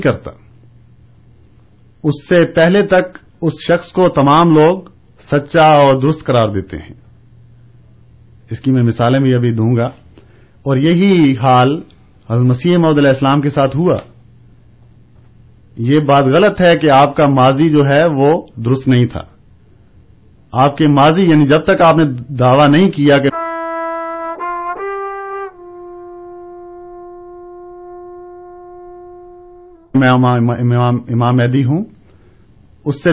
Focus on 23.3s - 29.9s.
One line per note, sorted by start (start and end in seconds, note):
23.31 24.39 E4
24.39 24.76 F4
24.77 25.51 G4
25.51 29.94 F4